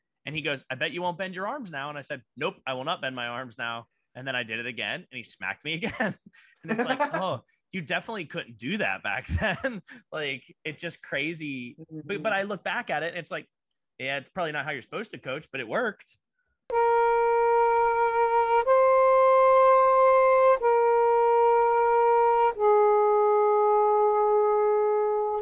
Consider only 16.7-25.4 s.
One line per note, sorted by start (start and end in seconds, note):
16.70 18.64 A#4
18.64 20.58 C5
20.60 22.53 A#4
22.54 25.41 G#4